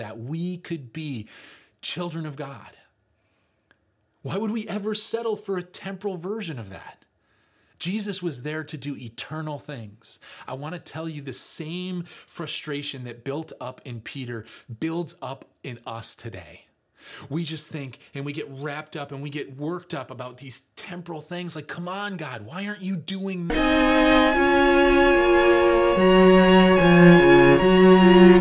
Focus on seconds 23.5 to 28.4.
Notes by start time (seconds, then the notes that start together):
23.50 D#4 D#5 G#5
23.56 C4
24.34 C#4 F4 C#5
25.14 A#3
25.95 F#3 F#4 A#5
26.76 F3 F4 G#5
27.18 C#3
27.57 F#3 F#4 A#5
28.01 F4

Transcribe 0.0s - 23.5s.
that, we could be children of God. Why would we ever settle for a temporal version of that? Jesus was there to do eternal things. I want to tell you the same frustration that built up in Peter builds up in us today. We just think and we get wrapped up and we get worked up about these temporal things like come on God, why aren't you doing